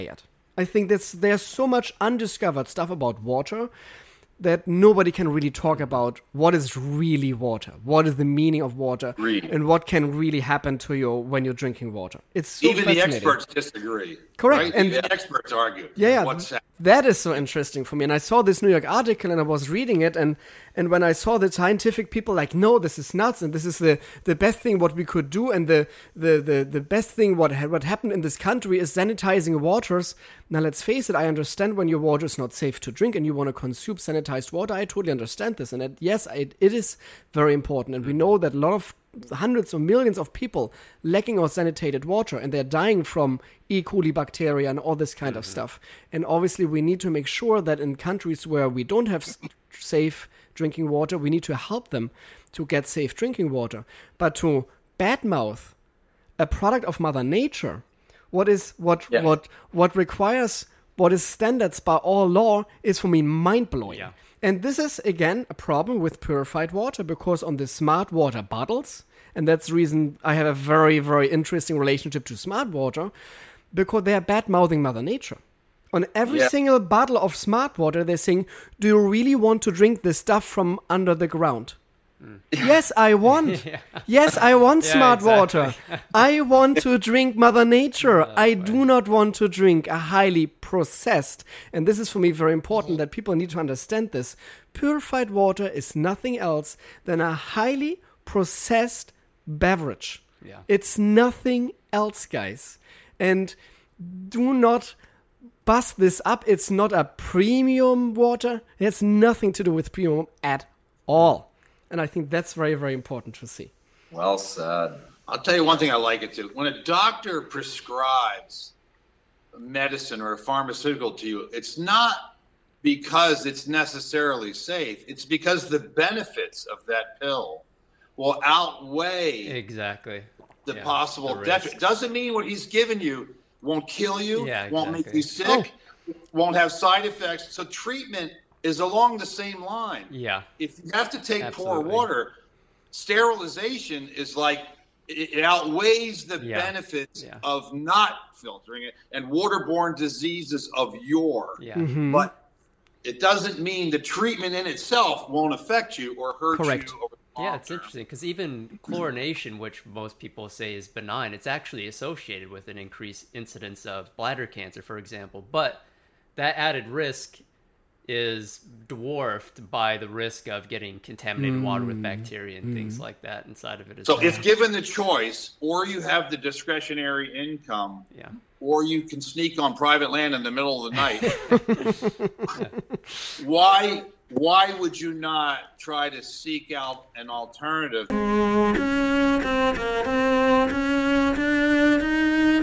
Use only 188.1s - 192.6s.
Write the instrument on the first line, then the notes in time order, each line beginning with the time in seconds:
cello
188.10 G#3
188.77 C#4
189.43 C4
189.76 A#3
190.05 C4
190.70 C#4
191.36 D4
192.00 D#4